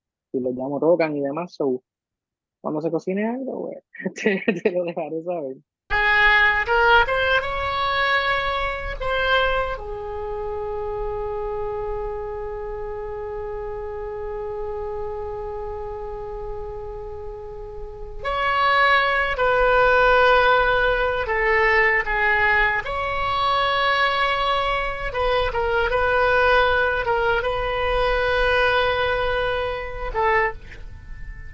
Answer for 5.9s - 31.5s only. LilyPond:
\new Staff \with { instrumentName = "oboe" } { \time 4/4 \tempo 4 = 78 gis'4 ais'8 c''8 cis''2 | c''4 gis'2.~ | gis'1~ | gis'1 |
cis''4. b'2~ b'8 | a'4 gis'4 cis''2~ | cis''4 b'8 ais'8 b'4. ais'8 | b'2.~ b'8 a'8 | }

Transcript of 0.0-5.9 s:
si los llamo tocan y demás, so, cuando se cocine algo, te, te lo dejaré saber.